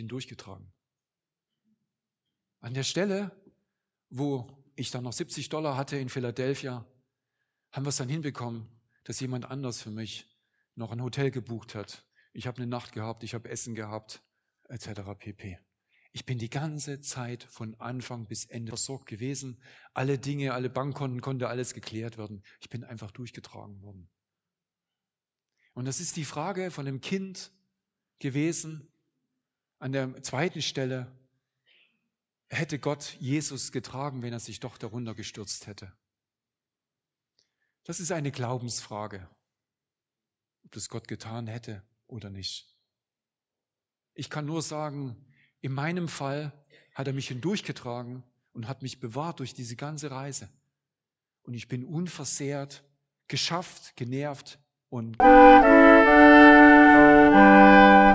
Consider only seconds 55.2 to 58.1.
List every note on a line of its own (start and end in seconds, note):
55.20 55.60 B3
55.20 55.63 D4
55.20 55.61 B4
55.20 55.62 G5
55.60 56.02 C#4
55.60 56.03 E4
55.60 57.30 A4
55.60 56.04 E5
56.03 56.88 D4
56.03 58.14 D4
56.03 57.30 F#5
56.92 57.32 D3
57.30 58.14 G3
57.30 58.14 B4
57.30 58.14 G5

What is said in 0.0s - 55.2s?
hindurchgetragen. An der Stelle, wo ich dann noch 70 Dollar hatte in Philadelphia, haben wir es dann hinbekommen, dass jemand anders für mich noch ein Hotel gebucht hat. Ich habe eine Nacht gehabt, ich habe Essen gehabt, etc. pp. Ich bin die ganze Zeit von Anfang bis Ende versorgt gewesen. Alle Dinge, alle Bankkonten konnte alles geklärt werden. Ich bin einfach durchgetragen worden. Und das ist die Frage von dem Kind gewesen. An der zweiten Stelle hätte Gott Jesus getragen, wenn er sich doch darunter gestürzt hätte. Das ist eine Glaubensfrage, ob das Gott getan hätte oder nicht. Ich kann nur sagen, in meinem Fall hat er mich hindurchgetragen und hat mich bewahrt durch diese ganze Reise. Und ich bin unversehrt, geschafft, genervt, und